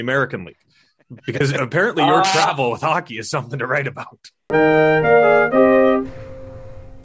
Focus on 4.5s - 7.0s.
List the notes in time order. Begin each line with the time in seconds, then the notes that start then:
4.50 D#3 A#4 D#5 G5
5.01 A#3 D5 F5
5.22 G#4
5.49 C4 G4 C5 D#5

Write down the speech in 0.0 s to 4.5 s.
American League? Because apparently your uh, travel with hockey is something to write about